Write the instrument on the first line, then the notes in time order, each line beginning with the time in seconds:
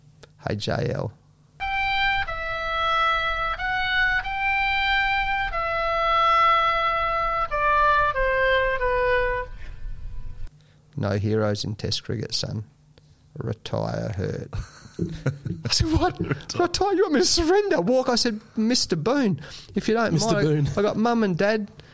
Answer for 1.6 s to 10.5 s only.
oboe
1.60 G5
2.27 E5
3.57 F#5
4.23 G5
5.52 E5
7.51 D5
8.14 C5
8.79 B4